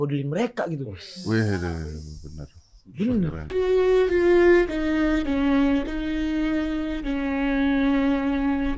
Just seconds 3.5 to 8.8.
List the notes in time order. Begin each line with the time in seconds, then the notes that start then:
3.50 F#4
4.08 F4
4.68 D#4
5.24 C#4
5.86 D#4
7.03 C#4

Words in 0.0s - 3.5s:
pedulin mereka gitu? Wih, aduh, bener.